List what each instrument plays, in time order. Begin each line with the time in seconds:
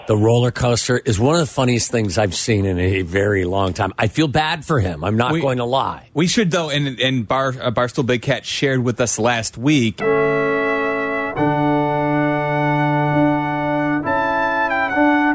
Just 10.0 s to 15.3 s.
10.00 tuba A3, trombone C#4, horn A4, trumpet E5
11.36 tuba D3, trombone D4, trumpet F#5
13.12 tuba D4
14.02 tuba C#4, trombone E4, trumpet A5
14.69 trumpet G5
14.89 tuba D4, trombone D4, trumpet F#5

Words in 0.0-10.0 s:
the roller coaster, is one of the funniest things I've seen in a very long time. I feel bad for him. I'm not We- going to lie. We should though, and and Bar uh, Barstool Big Cat shared with us last week.